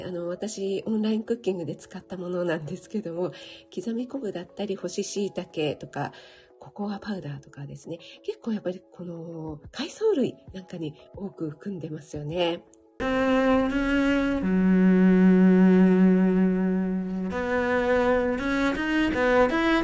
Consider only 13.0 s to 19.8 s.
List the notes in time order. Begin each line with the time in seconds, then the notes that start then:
13.00 C4
13.70 C#4
14.42 F#3
17.30 B3
18.38 C#4
18.75 D#4
19.13 B3
19.50 E4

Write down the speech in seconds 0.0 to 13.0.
あの、私、オンラインクッキングで使ったものなんですけども、刻み昆布だったり、干し椎茸とか、ココアパウダーとかですね。結構やっぱりこの海藻類なんかに多く含んでますよね。